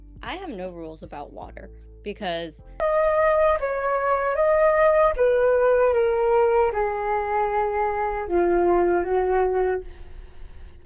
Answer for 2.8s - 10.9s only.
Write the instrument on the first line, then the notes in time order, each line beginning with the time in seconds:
flute
2.80 D#5
3.60 C#5
4.35 D#5
5.16 B4
5.93 A#4
6.72 G#4
8.27 F4
9.03 F#4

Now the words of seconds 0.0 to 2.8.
I have no rules about water because